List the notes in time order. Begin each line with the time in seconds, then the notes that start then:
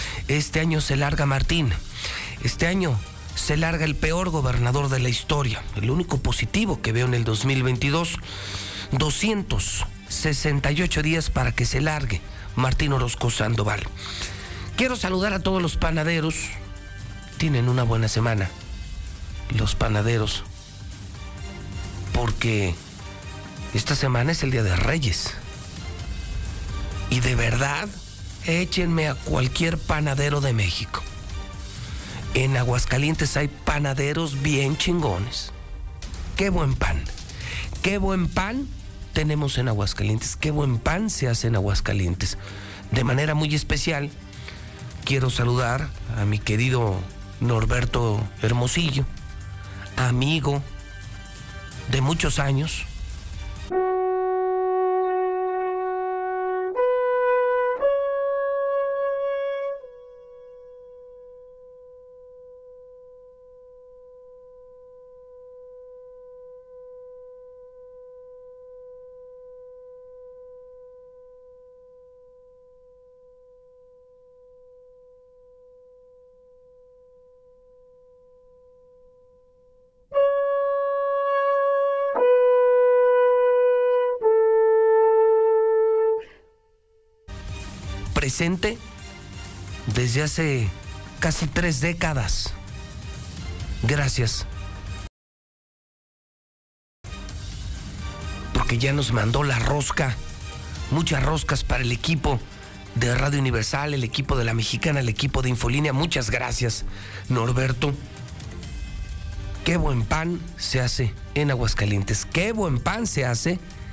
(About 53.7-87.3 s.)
53.70 F#4
56.75 B4
57.79 C#5
59.80 B4
80.12 C#5
82.17 B4
84.21 A4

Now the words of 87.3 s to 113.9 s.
presente desde hace casi tres décadas. Gracias. Porque ya nos mandó la rosca, muchas roscas para el equipo de Radio Universal, el equipo de la Mexicana, el equipo de Infolínea. Muchas gracias, Norberto. Qué buen pan se hace en Aguascalientes. Qué buen pan se hace